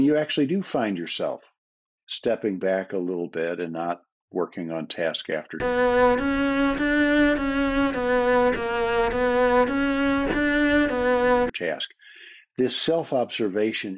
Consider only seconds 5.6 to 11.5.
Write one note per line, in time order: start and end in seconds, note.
5.60 6.18 B3
6.18 6.77 C#4
6.78 7.36 D4
7.36 7.93 C#4
7.93 8.52 B3
8.55 9.11 A#3
9.11 9.67 B3
9.67 10.26 C#4
10.33 10.89 D4
10.89 11.48 B3